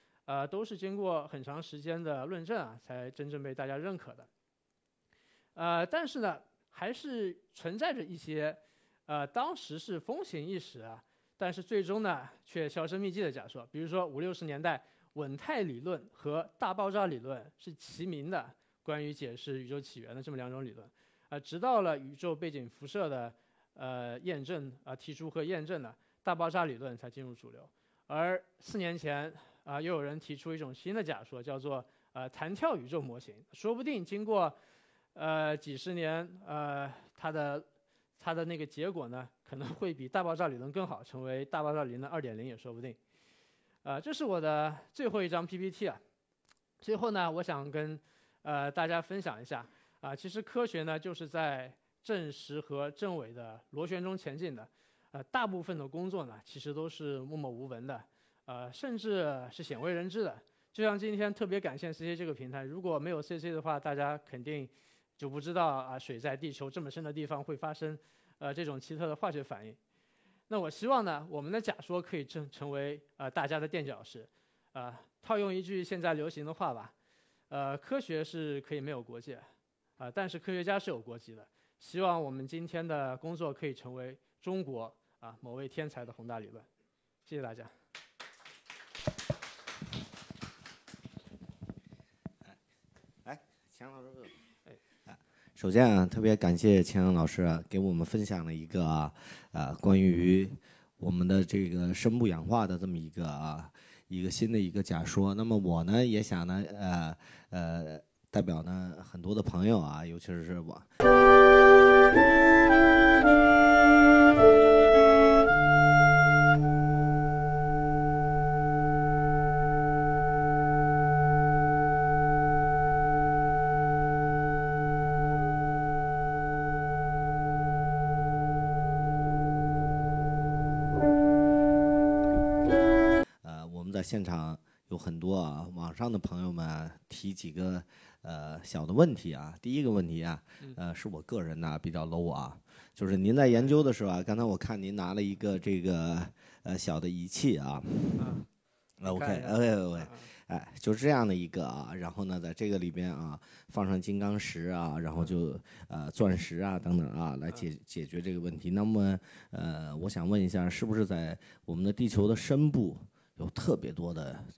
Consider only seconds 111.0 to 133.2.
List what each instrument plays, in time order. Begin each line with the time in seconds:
111.00 tuba B3, viola G4, flute D5, clarinet G5
112.12 tuba C#4, viola E4, flute A4, clarinet A5
112.68 clarinet G5
113.21 tuba D4, viola D4, clarinet F5
114.35 tuba A3, clarinet E5
114.92 viola C#4
115.44 tuba D3, viola D4, clarinet F5
116.58 clarinet F#5
130.99 tuba D4
132.69 tuba C#4, viola E4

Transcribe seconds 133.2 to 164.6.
呃，我们在现场有很多啊，网上的朋友们提几个呃小的问题啊。第一个问题啊，呃，是我个人呢比较 low 啊，就是您在研究的时候啊，刚才我看您拿了一个这个。呃，小的仪器啊，OK，OK，OK，哎，就是这样的一个啊，然后呢，在这个里边啊，放上金刚石啊，然后就呃钻石啊等等啊，来解解决这个问题。那么呃，我想问一下，是不是在我们的地球的深部有特别多的